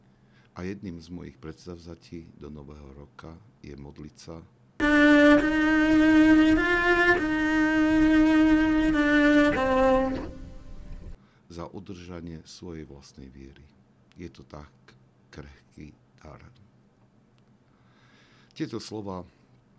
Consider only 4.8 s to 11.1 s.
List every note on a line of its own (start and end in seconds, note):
4.80 5.39 D4
5.40 6.57 D#4
6.57 7.16 F4
7.18 8.93 D#4
8.93 9.53 D4
9.55 10.15 C4